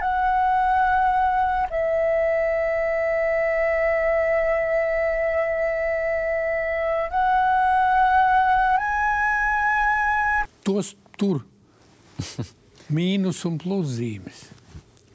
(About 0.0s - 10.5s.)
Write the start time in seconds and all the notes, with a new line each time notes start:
0.00 F#5
1.70 E5
7.10 F#5
8.77 G#5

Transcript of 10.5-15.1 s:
Tos tur mīnus un pluszīmes.